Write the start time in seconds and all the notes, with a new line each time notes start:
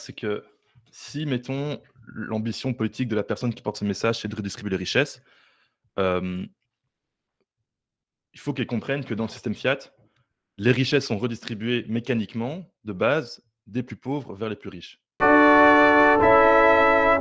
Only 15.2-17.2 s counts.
15.20 D4 F#4 A4 D5
16.20 C#4 E4 E5